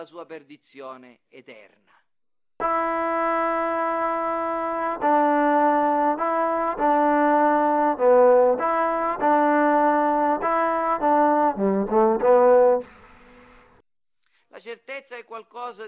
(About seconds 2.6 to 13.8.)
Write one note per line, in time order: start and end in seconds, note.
2.60 5.00 E4
5.02 6.17 D4
6.17 6.77 E4
6.78 7.97 D4
7.97 8.57 B3
8.59 9.19 E4
9.20 10.40 D4
10.41 11.00 E4
11.00 11.56 D4
11.56 11.86 G3
11.89 12.19 A3
12.21 12.81 B3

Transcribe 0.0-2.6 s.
sua perdizione eterna.